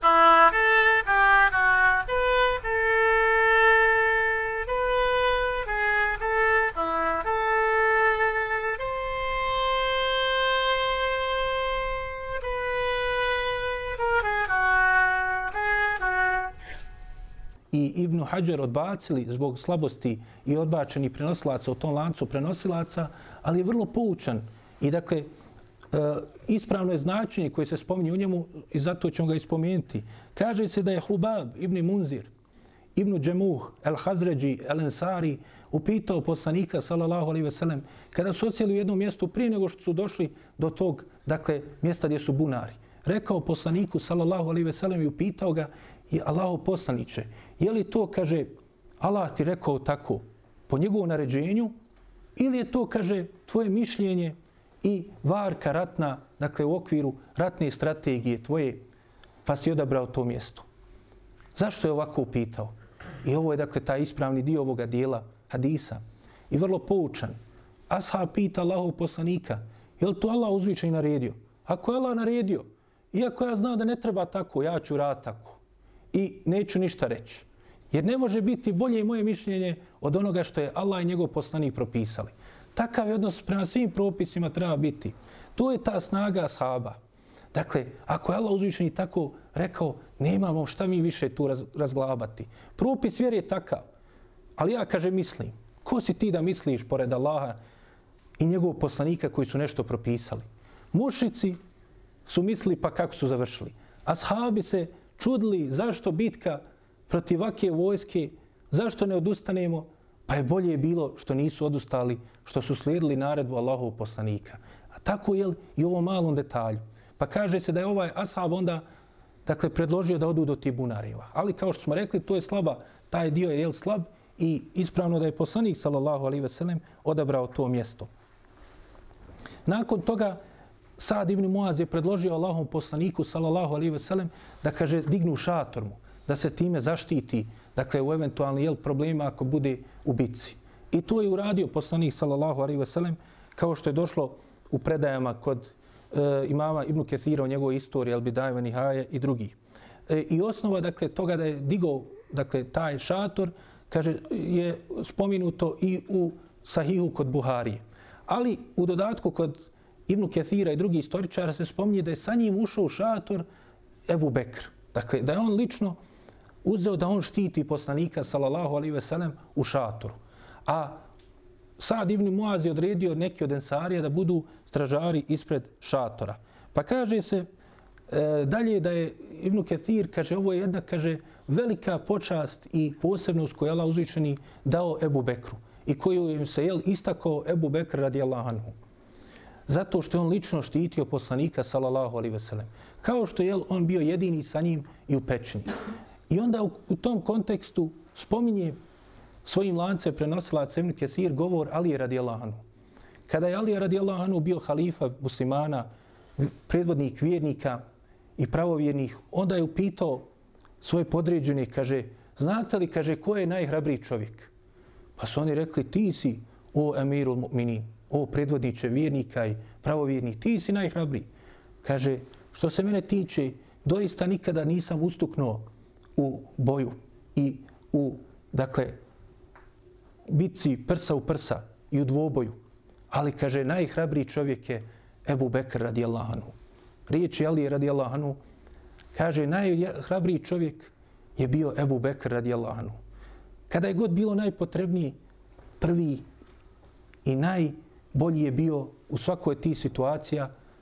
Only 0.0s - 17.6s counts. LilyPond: \new Staff \with { instrumentName = "oboe" } { \time 4/4 \tempo 4 = 116 e'4 a'4 g'4 fis'4 | b'4 a'2.~ | a'4 b'2 gis'4 | a'4 e'4 a'2~ |
a'4 c''2.~ | c''1 | b'2. ais'8 gis'8 | fis'2 gis'4 fis'4 | }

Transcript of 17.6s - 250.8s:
i Ibnu Hajar odbacili zbog slabosti i odbačeni prenosilaca u tom lancu prenosilaca, ali je vrlo poučan. I dakle, E, ispravno je značenje koje se spominje u njemu i zato ćemo ga ispomenuti. Kaže se da je Hubab ibn Munzir, ibn Džemuh, el Hazređi, el Ensari, upitao poslanika, sallallahu alaihi ve sellem, kada su ocijeli u jednom mjestu prije nego što su došli do tog, dakle, mjesta gdje su bunari. Rekao poslaniku, sallallahu alejhi ve sellem, i upitao ga, i Allahu poslanice, je li to, kaže, Allah ti rekao tako, po njegovom naređenju, ili je to, kaže, tvoje mišljenje, i varka ratna, dakle u okviru ratne strategije tvoje, pa si odabrao to mjesto. Zašto je ovako upitao? I ovo je dakle taj ispravni dio ovoga dijela hadisa. I vrlo poučan. Ashab pita Allahov poslanika, je li to Allah uzvičaj naredio? Ako je Allah naredio, iako ja znam da ne treba tako, ja ću rad tako. I neću ništa reći. Jer ne može biti bolje moje mišljenje od onoga što je Allah i njegov poslanik propisali. Takav je odnos prema svim propisima treba biti. To je ta snaga ashaba. Dakle, ako je Allah uzvišeni tako rekao, nemamo šta mi više tu raz, razglabati. Propis vjer je takav. Ali ja, kaže, mislim. Ko si ti da misliš pored Allaha i njegovog poslanika koji su nešto propisali? Mušici su mislili pa kako su završili. Ashabi se čudili zašto bitka protiv vake vojske, zašto ne odustanemo, Pa je bolje bilo što nisu odustali, što su slijedili naredbu Allahov poslanika. A tako je i u ovom malom detalju. Pa kaže se da je ovaj ashab onda dakle, predložio da odu do Tibunareva. Ali kao što smo rekli, to je slaba, taj dio je jel, slab i ispravno da je poslanik sallallahu alaihi ve sellem odabrao to mjesto. Nakon toga Sad ibn Muaz je predložio Allahom poslaniku sallallahu alaihi ve sellem da kaže dignu šator mu da se time zaštiti, dakle, u eventualni jel, problema ako bude u bici. I to je uradio poslanik, sallallahu alaihi sellem kao što je došlo u predajama kod e, imama Ibnu Kethira o njegovoj istoriji, Al Bidajeva Nihaje i drugi. E, I osnova, dakle, toga da je digao, dakle, taj šator, kaže, je spominuto i u Sahihu kod Buharije. Ali u dodatku kod Ibnu Kethira i drugi istoričara se spominje da je sa njim ušao u šator Ebu Bekr. Dakle, da je on lično uzeo da on štiti poslanika sallallahu alaihi ve sellem u šatoru. A Sad ibn Muaz je odredio neki od ensarija da budu stražari ispred šatora. Pa kaže se e, dalje da je Ibn Ketir, kaže, ovo je jedna, kaže, velika počast i posebnost koju je Allah uzvišeni dao Ebu Bekru i koju je se jel, istakao Ebu Bekr radi Allahanu. Zato što je on lično štitio poslanika, sallallahu alaihi ve sellem. Kao što je on bio jedini sa njim i u pećini. I onda u, u tom kontekstu spominje svojim lance prenosila Cemni Kesir govor Ali radijallahu anhu. Kada je Ali radijallahu anhu bio halifa muslimana, predvodnik vjernika i pravovjernih, onda je upitao svoje podređene, kaže, znate li, kaže, ko je najhrabriji čovjek? Pa su oni rekli, ti si, o emirul mu'minin, o predvodniče vjernika i pravovjernih, ti si najhrabriji. Kaže, što se mene tiče, doista nikada nisam ustuknuo u boju i u, dakle, bitci prsa u prsa i u dvoboju. Ali, kaže, najhrabriji čovjek je Ebu Bekr radijallahu anhu. Riječ je Ali radijallahu anhu, kaže, najhrabriji čovjek je bio Ebu Bekr radijallahu anhu. Kada je god bilo najpotrebniji, prvi i bolji je bio u svakoj ti situacija